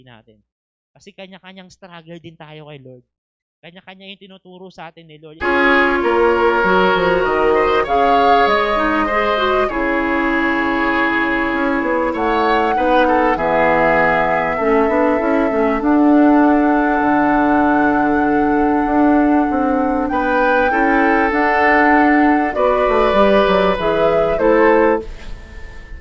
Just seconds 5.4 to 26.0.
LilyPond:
<<
  \new Staff \with { instrumentName = "flute" } { \time 4/4 \tempo 4 = 98 cis''2. dis''4 | f''4 dis''2 cis''4~ | cis''2. fis''4~ | fis''4 e''2.~ |
e''4 fis''2.~ | fis''1 | g''2 fis''2 | d''2 e''4 c''4 | }
  \new Staff \with { instrumentName = "oboe" } { \time 4/4 gis'4 ais'2~ ais'8 c''8 | cis''2 c''4 gis'4~ | gis'2. cis''4 | b'8 a'8 gis'2 a'4~ |
a'1~ | a'1 | b'4 a'2. | b'2. a'4 | }
  \new Staff \with { instrumentName = "clarinet" } { \time 4/4 f'2 fis'2 | gis'4. dis'8 gis'8 fis'8 e'4~ | e'1 | dis'4 b2 cis'8 d'8 |
e'8 cis'8 d'2.~ | d'1~ | d'4 e'4 d'2 | fis'4 g'4 gis'4 e'4 | }
  \new Staff \with { instrumentName = "bassoon" } { \time 4/4 cis'4 ais4 fis8 f8 dis4 | cis4 gis2 cis4~ | cis2 cis'8 b8 a4 | b4 e2 a8 b8 |
cis'8 a8 d'2 d4~ | d2 d'4 c'4 | b4 cis'4 d'2 | b8 a8 g8 fis8 e4 a4 | }
>>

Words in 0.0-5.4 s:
natin. Kasi kanya-kanyang struggle din tayo kay Lord. Kanya-kanya yung tinuturo sa atin ni Lord.